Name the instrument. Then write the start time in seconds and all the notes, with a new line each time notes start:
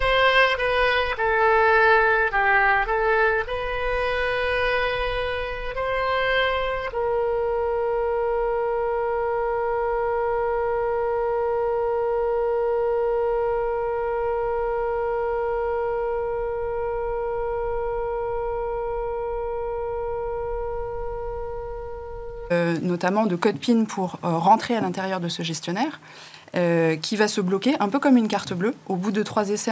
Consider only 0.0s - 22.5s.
oboe
0.00 C5
0.57 B4
1.17 A4
2.31 G4
2.86 A4
3.47 B4
5.75 C5
6.92 A#4